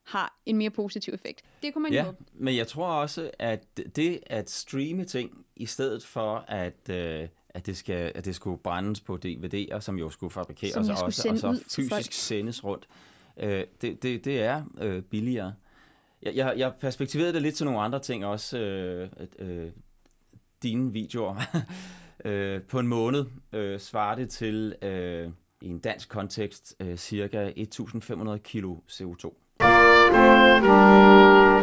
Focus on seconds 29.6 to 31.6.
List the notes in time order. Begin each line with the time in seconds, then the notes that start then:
29.60 A#3 F4 D5
30.12 A3 C4 C5
30.59 G3 D4 G4 A#4